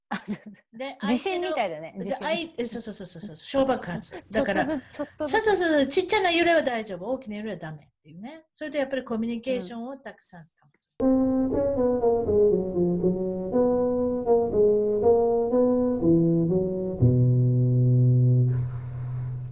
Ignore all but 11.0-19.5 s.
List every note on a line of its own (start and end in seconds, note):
11.00 11.50 C4
11.53 11.76 C#4
11.76 12.00 B3
12.00 12.25 A#3
12.26 12.50 G#3
12.50 12.74 F#3
12.74 12.99 F3
13.02 13.51 F#3
13.51 14.25 B3
14.25 14.50 A#3
14.52 15.02 G#3
15.02 15.50 A#3
15.50 16.00 B3
16.01 16.48 E3
16.48 16.98 F#3
17.00 18.50 B2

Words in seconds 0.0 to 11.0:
で地震みたいだ。だね。で地震。そうそうそうそうそう、小爆発。だから。そうそうそう、ちっちゃな揺れは大丈夫、大きな揺れはダメっていうね。それでやっぱりコミュニケーションをたくさん保つ。